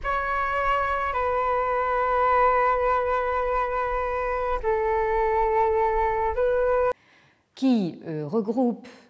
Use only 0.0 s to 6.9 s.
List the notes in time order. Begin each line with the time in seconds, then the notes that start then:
0.03 C#5
1.13 B4
4.62 A4
6.35 B4